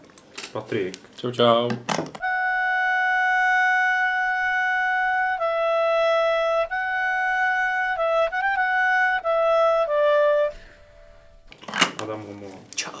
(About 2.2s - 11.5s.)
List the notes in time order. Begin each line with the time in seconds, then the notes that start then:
2.20 F#5
5.38 E5
6.69 F#5
7.97 E5
8.30 F#5
8.41 G5
8.56 F#5
9.23 E5
9.87 D5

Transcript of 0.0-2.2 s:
Patrik, Čau, čau.